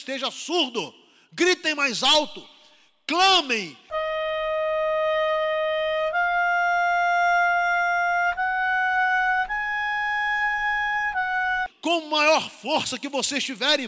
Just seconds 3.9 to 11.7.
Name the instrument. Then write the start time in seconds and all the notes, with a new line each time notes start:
clarinet
3.90 D#5
6.12 F5
8.35 F#5
9.47 G#5
11.13 F#5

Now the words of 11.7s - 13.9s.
com maior força que vocês tiverem,